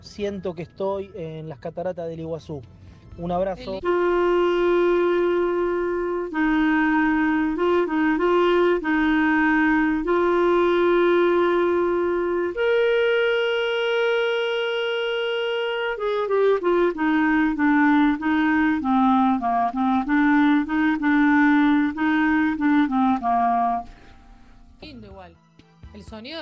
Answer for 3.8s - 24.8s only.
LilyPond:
\new Staff \with { instrumentName = "clarinet" } { \time 4/4 \tempo 4 = 96 f'1 | dis'2 f'8 dis'8 f'4 | dis'2 f'2~ | f'2 ais'2~ |
ais'2.~ ais'8 gis'8 | g'8 f'8 dis'4 d'4 dis'4 | c'4 ais8 c'8 d'4 dis'8 d'8~ | d'4 dis'4 d'8 c'8 ais4 | }